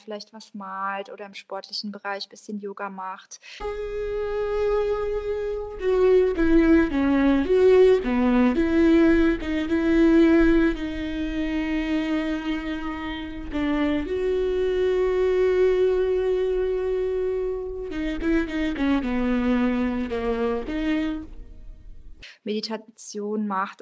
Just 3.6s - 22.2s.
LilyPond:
\new Staff \with { instrumentName = "viola" } { \time 4/4 \tempo 4 = 109 gis'1 | fis'4 e'4 cis'4 fis'4 | b4 e'4. dis'8 e'4~ | e'4 dis'2.~ |
dis'2 d'4 fis'4~ | fis'1~ | fis'2 dis'8 e'8 dis'8 cis'8 | b2 ais4 dis'4 | }